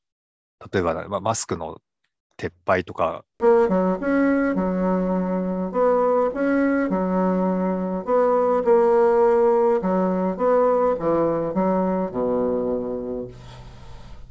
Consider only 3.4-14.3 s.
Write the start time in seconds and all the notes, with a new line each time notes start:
3.40 A#3
3.68 F#3
4.00 C#4
4.55 F#3
5.71 B3
6.34 C#4
6.89 F#3
8.05 B3
8.64 A#3
9.82 F#3
10.36 B3
10.99 E3
11.54 F#3
12.11 B2